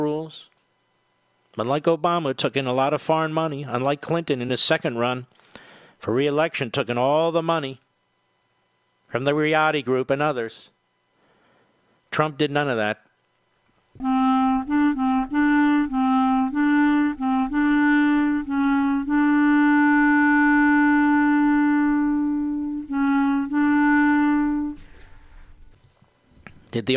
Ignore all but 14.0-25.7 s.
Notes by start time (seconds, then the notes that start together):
14.00 C4
14.66 D4
14.94 C4
15.30 D4
15.88 C4
16.51 D4
17.17 C4
17.49 D4
18.44 C#4
19.05 D4
22.87 C#4
23.48 D4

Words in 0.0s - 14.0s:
rules. Unlike Obama, took in a lot of foreign money. Unlike Clinton in his second run for reelection, took in all the money from the Riady Group and others. Trump did none of that.